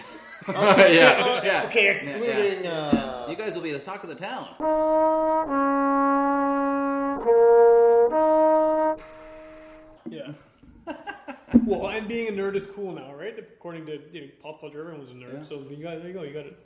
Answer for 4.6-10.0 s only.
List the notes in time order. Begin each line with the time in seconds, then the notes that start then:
4.60 D#4
5.46 C#4
7.24 A#3
8.10 D#4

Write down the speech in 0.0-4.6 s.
yeah, yeah. Okay, excluding. yeah. Uh, You guys will be the talk of the town.